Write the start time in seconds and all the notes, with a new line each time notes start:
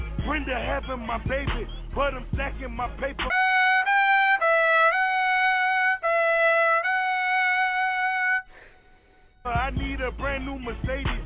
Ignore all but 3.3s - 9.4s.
3.30 F#5
3.85 G5
4.40 E5
4.91 F#5
6.02 E5
6.83 F#5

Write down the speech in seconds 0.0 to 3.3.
Brenda having my baby, but I'm stacking my paper.